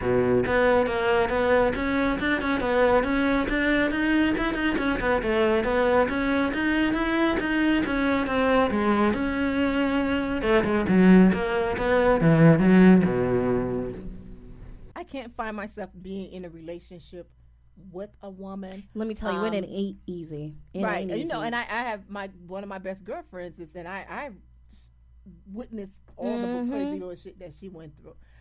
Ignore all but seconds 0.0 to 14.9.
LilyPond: \new Staff \with { instrumentName = "cello" } { \time 4/4 \tempo 4 = 138 b,4 b4 ais4 b4 | cis'4 d'8 cis'8 b4 cis'4 | d'4 dis'4 e'8 dis'8 cis'8 b8 | a4 b4 cis'4 dis'4 |
e'4 dis'4 cis'4 c'4 | gis4 cis'2. | a8 gis8 fis4 ais4 b4 | e4 fis4 b,2 | }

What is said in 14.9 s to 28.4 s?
I can't find myself being in a relationship with a woman. Let me tell you, it Um, ain't ain't easy. It right. ain't And, you know, and I, I have my one of my best girlfriends is, and I I witnessed all Mm-hmm. the crazy little shit that she went through.